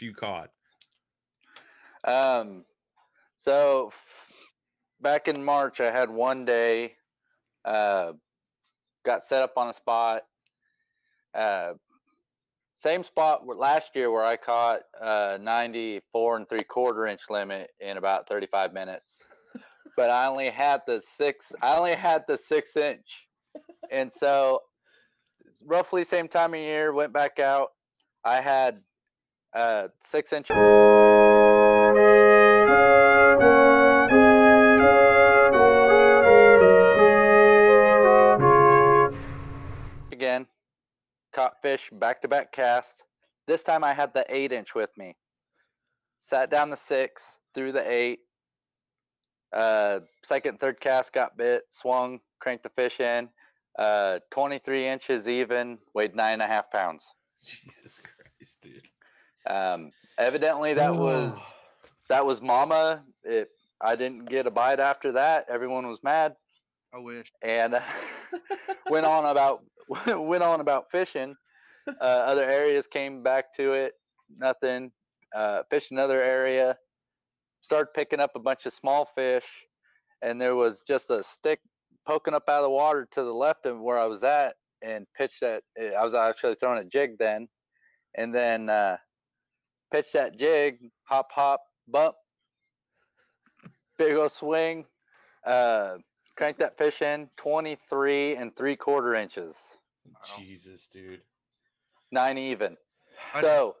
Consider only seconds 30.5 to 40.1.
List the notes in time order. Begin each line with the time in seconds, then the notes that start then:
30.50 G#3 D#4 C5 G#5
31.94 G#4 D#5
32.66 C#4 C#5 F5
33.38 A#3 C#4 F#5
34.08 C4 G#4 D#5 G#5
34.79 C#4 C#5 F5
35.52 A#3 F#4 F#5
35.88 G#4
36.22 G#3 A#4 F5
36.58 F#3 D#5
36.95 G#3 G#4
37.66 C5
38.03 F#4
38.37 C#3 F4 G#4 C#5